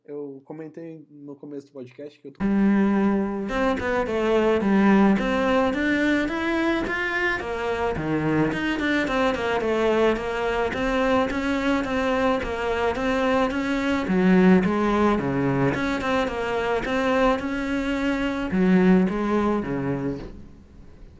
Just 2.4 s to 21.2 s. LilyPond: \new Staff \with { instrumentName = "cello" } { \time 4/4 \tempo 4 = 108 g2 c'8 b8 a4 | g4 c'4 d'4 e'4 | f'4 ais4 dis4 dis'8 d'8 | c'8 ais8 a4 ais4 c'4 |
cis'4 c'4 ais4 c'4 | cis'4 fis4 gis4 cis4 | cis'8 c'8 ais4 c'4 cis'4~ | cis'4 fis4 gis4 cis4 | }